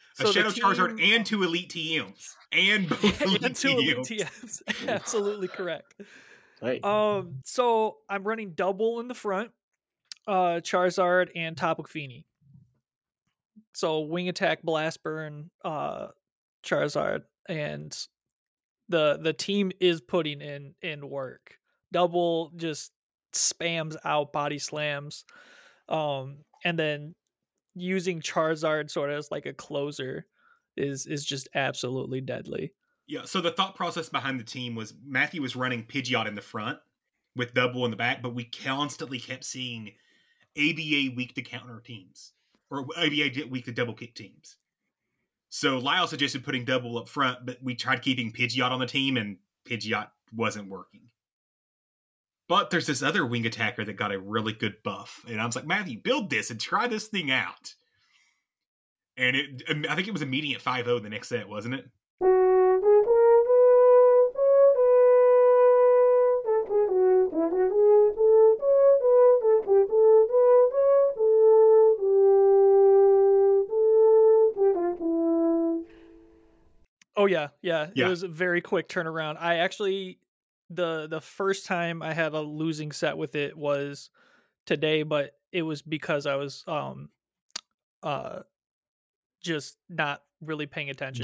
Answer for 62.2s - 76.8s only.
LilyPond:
\new Staff \with { instrumentName = "horn" } { \time 4/4 \tempo 4 = 141 fis'4. gis'8 ais'4 b'4~ | b'4 cis''4 b'2~ | b'2 a'8 gis'8 fis'4 | e'8 fis'8 gis'4 a'4 cis''4 |
b'4 a'8 g'8 a'4 b'4 | cis''4 a'2 g'4~ | g'2. a'4~ | a'4 g'8 f'8 e'2 | }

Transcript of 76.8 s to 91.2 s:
Oh yeah, yeah. Yeah. It was a very quick turnaround. I actually the the first time I had a losing set with it was today, but it was because I was um uh just not really paying attention.